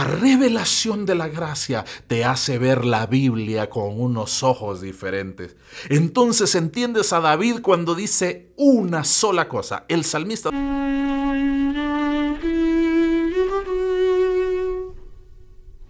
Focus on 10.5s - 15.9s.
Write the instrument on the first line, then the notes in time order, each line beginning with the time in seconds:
viola
10.50 C#4
11.74 D4
12.42 E4
13.32 F#4
13.49 G4
13.65 F#4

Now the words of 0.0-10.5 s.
revelación de la gracia te hace ver la Biblia con unos ojos diferentes. Entonces entiendes a David cuando dice una sola cosa. El salmista